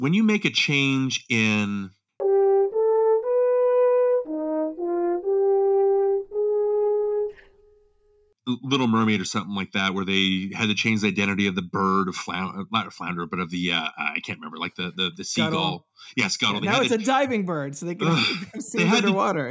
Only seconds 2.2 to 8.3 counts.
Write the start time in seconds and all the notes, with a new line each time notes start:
2.20 G4
2.72 A4
3.23 B4
4.25 D#4
4.77 F4
5.22 G4
6.31 G#4